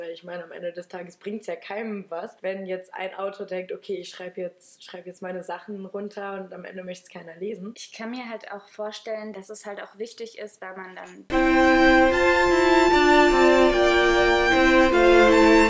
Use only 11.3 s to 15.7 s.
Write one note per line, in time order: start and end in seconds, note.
11.30 12.11 C4
11.30 12.10 E4
11.30 12.90 C5
11.30 12.12 G5
12.10 14.50 F4
12.10 12.50 F4
12.10 13.72 A5
12.50 12.90 E4
12.91 13.31 D4
12.91 14.50 D5
13.31 13.71 C4
13.71 14.51 A#3
13.71 14.92 G5
14.50 14.92 C4
14.50 14.90 E4
14.50 15.69 C5
14.90 15.69 A3
14.90 15.27 F4
14.90 15.30 F5
15.27 15.67 E4
15.27 15.69 A5